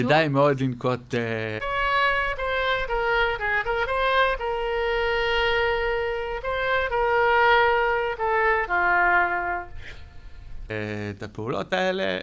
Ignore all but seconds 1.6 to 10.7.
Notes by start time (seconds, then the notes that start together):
1.60 C#5
2.37 C5
2.88 A#4
3.39 G#4
3.65 A#4
3.86 C5
4.39 A#4
6.43 C5
6.90 A#4
8.18 A4
8.67 F4